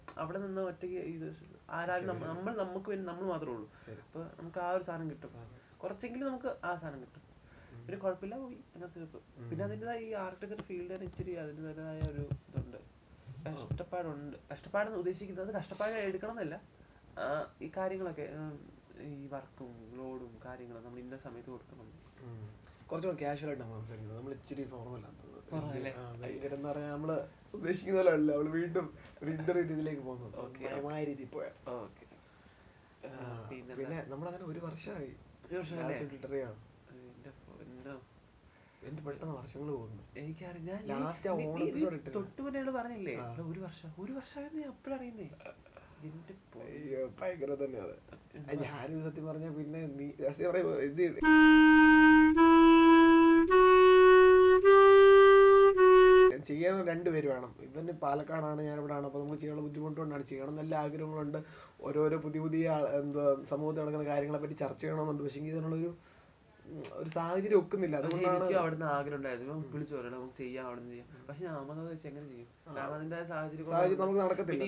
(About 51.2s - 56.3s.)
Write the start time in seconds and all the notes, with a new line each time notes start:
51.22 D#4
52.34 E4
53.47 F#4
54.61 G4
55.74 F#4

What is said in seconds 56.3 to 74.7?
ചെയ്യാൻ രണ്ടുപേര് വേണം. ഇവന് പാലക്കാടാണ് ഞാൻ ഇവിടെ ആണ് അപ്പൊ നമുക്ക് ചെയ്യാനുള്ള ബുദ്ധിമുട്ടുകൊണ്ടാണ് ചെയ്യണം നല്ല ആഗ്രഹങ്ങളുണ്ട് ഓരോരോ പുതിയ പുതിയ എന്തോ സമൂഹത്തിൽ നടക്കുന്ന കാര്യങ്ങളെ പറ്റി ചർച്ച ചെയ്യണമെന്നുണ്ട്. പക്ഷേ ഇതിനുള്ളൊരു ഒരു സാഹചര്യം ഒക്കുന്നില്ല. അതുകൊണ്ടാണ് അവിടുന്ന് ആഗ്രഹം ഉണ്ടായിരുന്നു. വിളിച്ചു പറയണം നമുക്ക് ചെയ്യാം അവിടെ നിന്ന് ചെയ്യാം പക്ഷെ വെച്ച് എങ്ങനെ ചെയ്യും? കാരണം അതിന്റെ സാഹചര്യം നമുക്ക് നടക്കത്തില്ല.